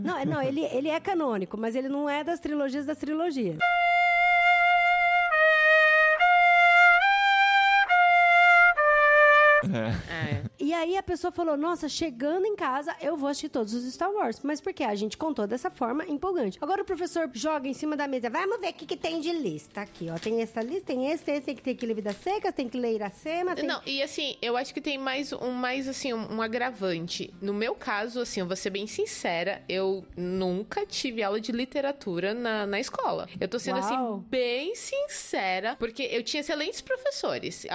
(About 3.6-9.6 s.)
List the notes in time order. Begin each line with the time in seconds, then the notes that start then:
3.60 F5
5.31 D#5
6.19 F5
7.00 G5
7.88 F5
8.76 D5